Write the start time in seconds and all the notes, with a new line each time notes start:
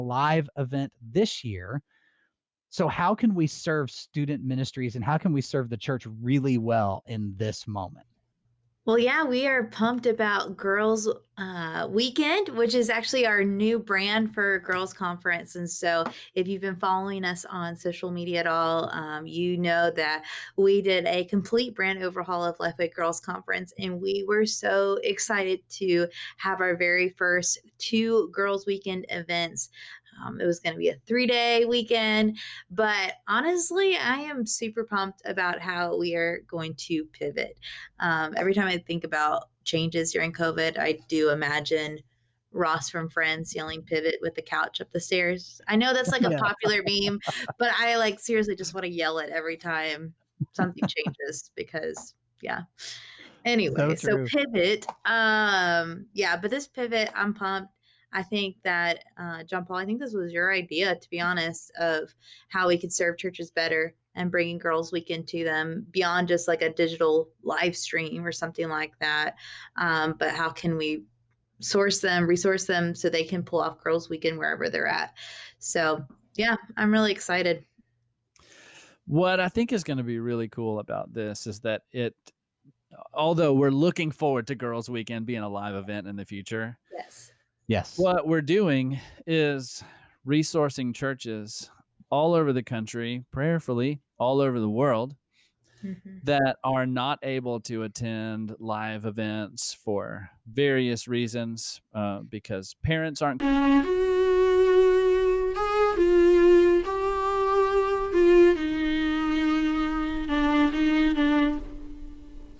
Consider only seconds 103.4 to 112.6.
103.40 C#4
103.83 F#4
105.55 G#4
105.96 F4
106.85 G4
108.13 F4
108.55 D#4
110.28 D4
110.72 D#4
111.15 D4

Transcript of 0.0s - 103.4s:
live event this year. So, how can we serve student ministries and how can we serve the church really well in this moment? Well, yeah, we are pumped about Girls uh, Weekend, which is actually our new brand for Girls Conference. And so, if you've been following us on social media at all, um, you know that we did a complete brand overhaul of Lifeway Girls Conference, and we were so excited to have our very first two Girls Weekend events um, it was going to be a three day weekend. But honestly, I am super pumped about how we are going to pivot. Um, every time I think about changes during COVID, I do imagine Ross from Friends yelling pivot with the couch up the stairs. I know that's like a yeah. popular meme, but I like seriously just want to yell it every time something changes because yeah. Anyway, so, so, pivot. Um, yeah, but this pivot, I'm pumped. I think that, uh, John Paul, I think this was your idea, to be honest, of how we could serve churches better and bringing Girls Weekend to them beyond just like a digital live stream or something like that. Um, but how can we source them, resource them so they can pull off Girls Weekend wherever they're at? So, yeah, I'm really excited. What I think is going to be really cool about this is that it, although we're looking forward to Girls Weekend being a live event in the future. Yes Yes. What we're doing is resourcing churches all over the country, prayerfully all over the world, mm-hmm. that are not able to attend live events for various reasons, uh, because parents aren't